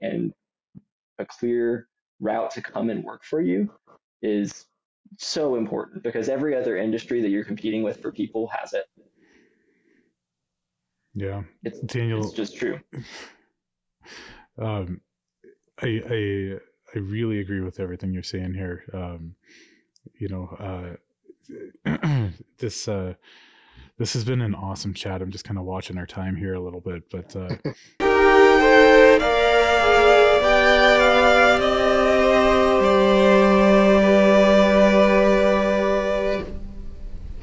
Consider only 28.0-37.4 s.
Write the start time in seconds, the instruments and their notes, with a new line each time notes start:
28.00 cello D#4, viola G4, violin A#4 G5
28.59 viola A4, violin C5
29.19 cello A#3, viola A#4, violin D5 F5
29.80 viola G#4
30.40 cello B3, viola G4, violin G5
30.99 violin F5
31.59 cello C4, violin D#5
32.20 violin C5
32.79 cello G3, violin D5
34.01 violin B4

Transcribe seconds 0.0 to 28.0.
and a clear route to come and work for you is so important because every other industry that you're competing with for people has it. Yeah. It's, Daniel, it's just true. Um, I, I, I really agree with everything you're saying here. Um, you know, uh, this, uh, this has been an awesome chat. I'm just kind of watching our time here a little bit, but, uh,